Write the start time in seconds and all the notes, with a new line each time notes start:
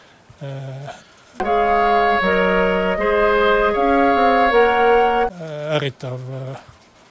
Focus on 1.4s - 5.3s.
1.40 G#3 G#4 C#5 F5
2.21 F#3 A#4 D#5
2.97 G#3 G#4 C5
3.72 C#4 C#5 F5
4.14 C4
4.49 A#3 A#4 F#5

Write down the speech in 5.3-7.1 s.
ärritav äh,